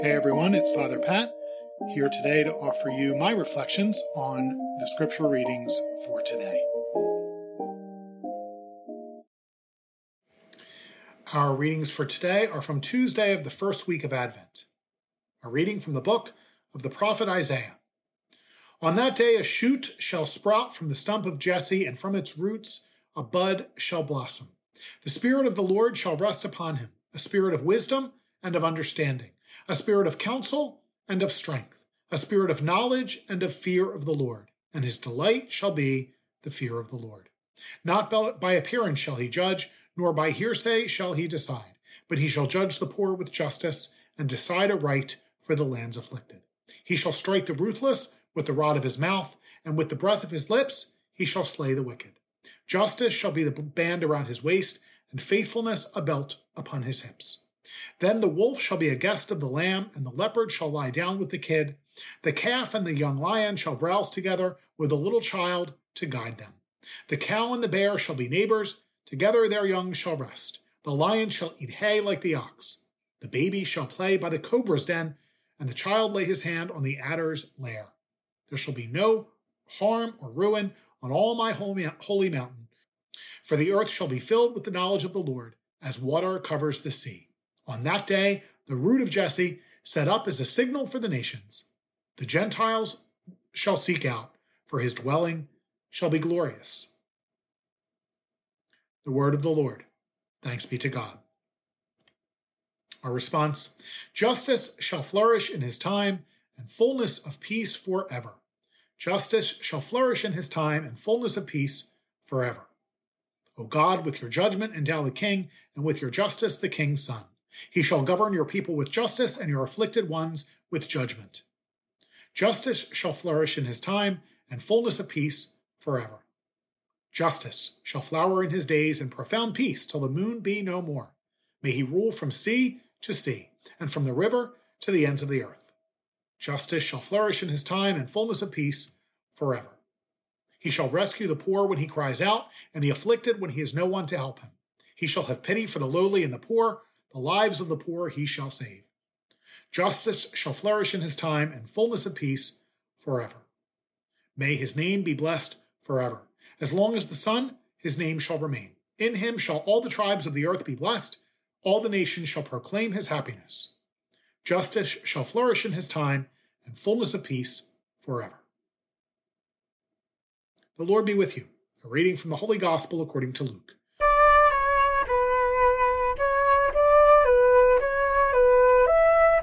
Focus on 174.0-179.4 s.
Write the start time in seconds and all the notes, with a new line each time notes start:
174.00 D5
174.50 C#5
175.07 B4
176.17 C#5
176.74 D5
177.25 B4
177.80 C#5
178.32 B4
178.86 E5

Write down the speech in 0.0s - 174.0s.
Hey everyone, it's Father Pat here today to offer you my reflections on the scripture readings for today. Our readings for today are from Tuesday of the first week of Advent. A reading from the book of the prophet Isaiah. On that day, a shoot shall sprout from the stump of Jesse, and from its roots a bud shall blossom. The Spirit of the Lord shall rest upon him, a spirit of wisdom and of understanding, a spirit of counsel and of strength, a spirit of knowledge and of fear of the Lord. And his delight shall be the fear of the Lord. Not by appearance shall he judge, nor by hearsay shall he decide, but he shall judge the poor with justice and decide aright for the land's afflicted. He shall strike the ruthless with the rod of his mouth, and with the breath of his lips he shall slay the wicked. Justice shall be the band around his waist, and faithfulness a belt upon his hips. Then the wolf shall be a guest of the lamb, and the leopard shall lie down with the kid. The calf and the young lion shall browse together with a little child to guide them. The cow and the bear shall be neighbors, together their young shall rest. The lion shall eat hay like the ox. The baby shall play by the cobra's den, and the child lay his hand on the adder's lair. There shall be no harm or ruin on all my holy mountain, for the earth shall be filled with the knowledge of the Lord, as water covers the sea. On that day, the root of Jesse, set up as a signal for the nations. The Gentiles shall seek out, for his dwelling shall be glorious. The word of the Lord. Thanks be to God. Our response Justice shall flourish in his time, and fullness of peace forever. Justice shall flourish in his time, and fullness of peace forever. O God, with your judgment endow the king, and with your justice the king's son. He shall govern your people with justice, and your afflicted ones with judgment. Justice shall flourish in his time, and fullness of peace forever. Justice shall flower in his days, and profound peace till the moon be no more. May he rule from sea to sea, and from the river to the ends of the earth. Justice shall flourish in his time, and fullness of peace forever. He shall rescue the poor when he cries out, and the afflicted when he has no one to help him. He shall have pity for the lowly and the poor, the lives of the poor he shall save. Justice shall flourish in his time, and fullness of peace forever. May his name be blessed forever. As long as the sun, his name shall remain. In him shall all the tribes of the earth be blessed all the nations shall proclaim his happiness. Justice shall flourish in his time, and fullness of peace forever. The Lord be with you. A reading from the Holy Gospel according to Luke.